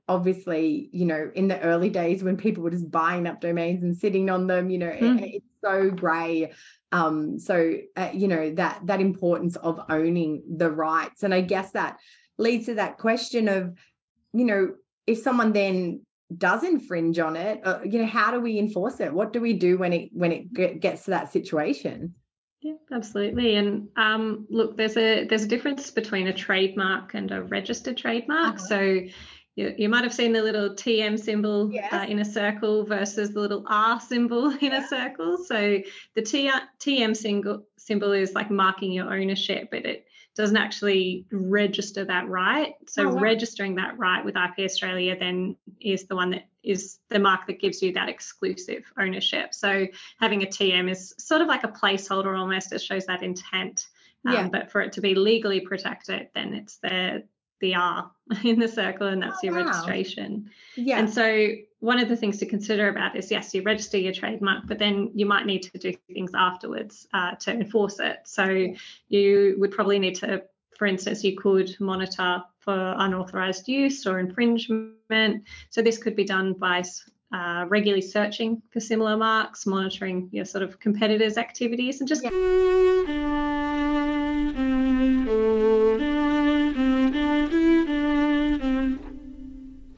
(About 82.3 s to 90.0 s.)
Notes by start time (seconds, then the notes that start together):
82.30 F#4
83.06 D4
84.54 C4
85.26 A3
85.99 D4
86.75 C4
87.12 D4
87.51 E4
87.86 D4
88.59 C4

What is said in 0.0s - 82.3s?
Obviously, you know, in the early days when people were just buying up domains and sitting on them, you know, mm. it, it's so grey. Um, so uh, you know that that importance of owning the rights, and I guess that leads to that question of, you know, if someone then does infringe on it, uh, you know, how do we enforce it? What do we do when it when it gets to that situation? Yeah, absolutely. And um, look, there's a there's a difference between a trademark and a registered trademark. Uh-huh. So you, you might have seen the little TM symbol yes. uh, in a circle versus the little R symbol in yeah. a circle. So the T, TM symbol symbol is like marking your ownership, but it doesn't actually register that right. So oh, wow. registering that right with IP Australia then is the one that is the mark that gives you that exclusive ownership. So having a TM is sort of like a placeholder almost. It shows that intent. Um, yeah. But for it to be legally protected, then it's the the R in the circle, and that's oh, your wow. registration. Yeah. And so one of the things to consider about is yes, you register your trademark, but then you might need to do things afterwards uh, to enforce it. So you would probably need to, for instance, you could monitor for unauthorized use or infringement. So this could be done by uh, regularly searching for similar marks, monitoring your sort of competitors' activities, and just yeah.